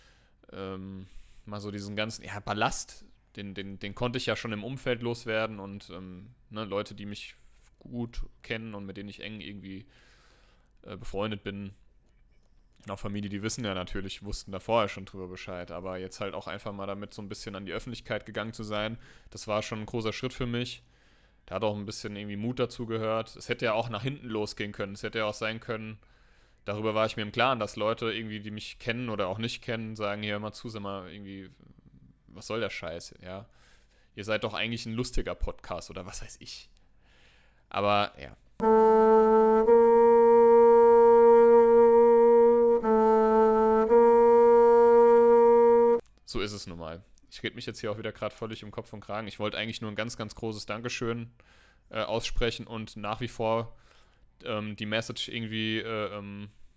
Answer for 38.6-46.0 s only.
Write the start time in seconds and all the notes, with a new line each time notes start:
38.60 A3
39.65 A#3
42.82 A3
43.87 A#3